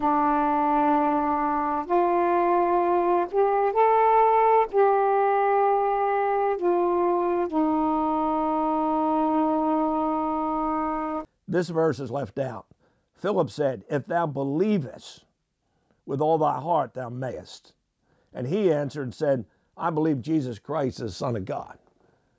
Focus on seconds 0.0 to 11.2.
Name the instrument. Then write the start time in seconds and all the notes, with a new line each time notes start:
saxophone
0.00 D4
1.85 F4
3.31 G4
3.72 A4
4.71 G4
6.56 F4
7.47 D#4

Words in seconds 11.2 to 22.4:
This verse is left out. Philip said, If thou believest with all thy heart, thou mayest. And he answered and said, I believe Jesus Christ is the Son of God.